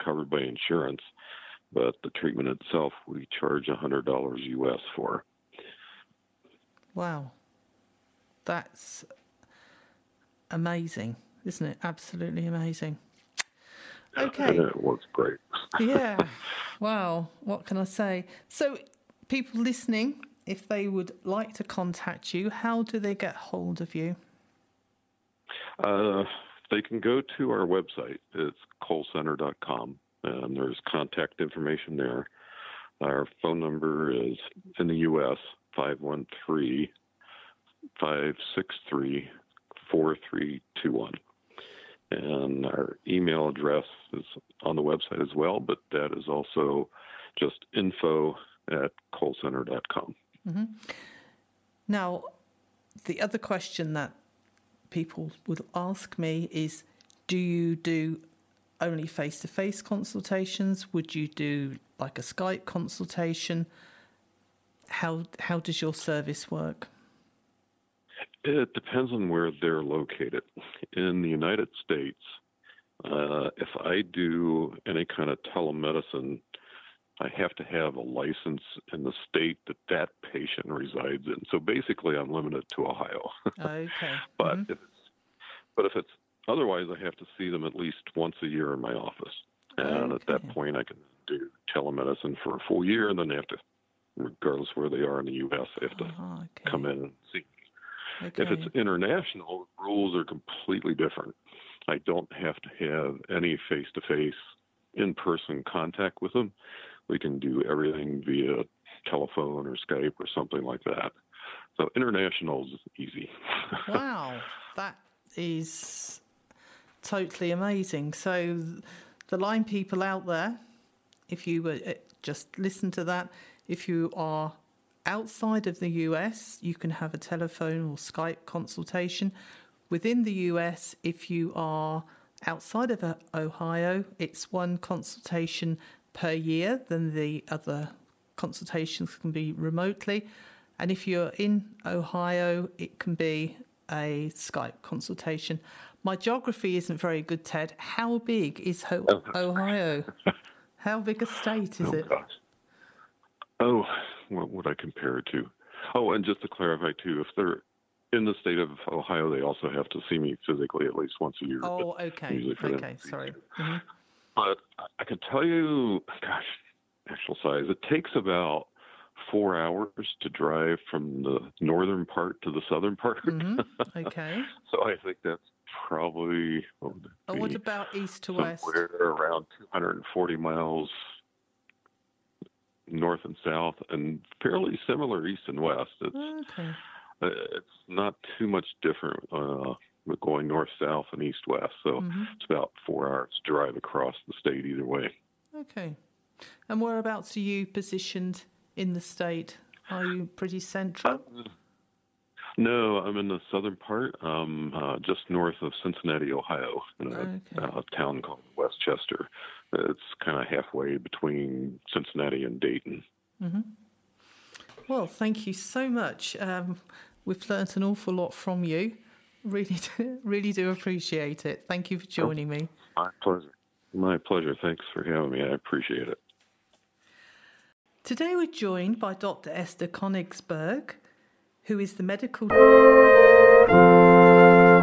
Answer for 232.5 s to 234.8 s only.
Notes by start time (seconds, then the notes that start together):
232.50 A3 C4 C5 D#5
233.11 A#3
233.67 F3 C4 A4 F5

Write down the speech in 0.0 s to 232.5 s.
covered by insurance, but the treatment itself we charge a hundred dollars US for. Wow, that's amazing, isn't it? Absolutely amazing. Okay, it works great. yeah. Wow. What can I say? So, people listening, if they would like to contact you, how do they get hold of you? Uh, they can go to our website. It's colecenter.com, and there's contact information there. Our phone number is in the U.S. 513 563 4321. And our email address is on the website as well, but that is also just info at colecenter.com. Mm-hmm. Now, the other question that people would ask me is do you do only face to face consultations? Would you do like a Skype consultation? How, how does your service work? It depends on where they're located. In the United States, uh, if I do any kind of telemedicine I have to have a license in the state that that patient resides in. So basically, I'm limited to Ohio. okay. but mm-hmm. if it's but if it's otherwise, I have to see them at least once a year in my office, and okay. at that point, I can do telemedicine for a full year, and then they have to, regardless where they are in the U.S., they have to oh, okay. come in and see. Okay. If it's international, rules are completely different. I don't have to have any face-to-face, in-person contact with them we can do everything via telephone or Skype or something like that. So international is easy. wow, that is totally amazing. So the line people out there, if you were uh, just listen to that, if you are outside of the US, you can have a telephone or Skype consultation within the US, if you are outside of Ohio, it's one consultation per year, then the other consultations can be remotely. And if you're in Ohio, it can be a Skype consultation. My geography isn't very good, Ted. How big is Ho- Ohio? How big a state is oh, it? Gosh. Oh, what would I compare it to? Oh, and just to clarify too, if they're in the state of Ohio, they also have to see me physically at least once a year. Oh, okay. Okay, sorry. Mm-hmm. But I can tell you, gosh, actual size, it takes about four hours to drive from the northern part to the southern part. Mm-hmm. Okay. so I think that's probably. What, oh, what about east to west? somewhere around 240 miles north and south, and fairly similar east and west. It's, okay. Uh, it's not too much different uh, going north south and east west. So mm-hmm. it's about four hours drive across the state either way. Okay. And whereabouts are you positioned in the state? Are you pretty central? Uh, no, I'm in the southern part, um, uh, just north of Cincinnati, Ohio, in a, Okay. a town called West Chester. It's kind of halfway between Cincinnati and Dayton. Well, thank you so much. Um, we've learnt an awful lot from you. Really, do, really do appreciate it. Thank you for joining me. My pleasure. My pleasure. Thanks for having me. I appreciate it. Today we're joined by Dr. Esther Konigsberg, who is the medical